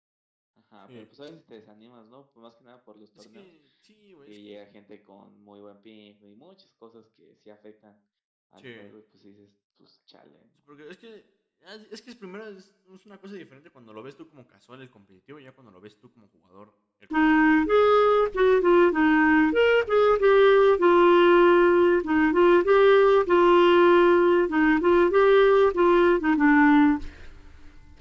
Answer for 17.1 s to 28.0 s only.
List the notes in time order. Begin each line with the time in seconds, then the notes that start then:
17.10 D#4
17.66 G#4
18.34 F#4
18.61 F4
18.92 D#4
19.52 A#4
19.87 G#4
20.19 G4
20.78 F4
22.03 D#4
22.32 F4
22.64 G4
23.26 F4
24.48 D#4
24.80 F4
25.10 G4
25.74 F4
26.20 D#4
26.36 D4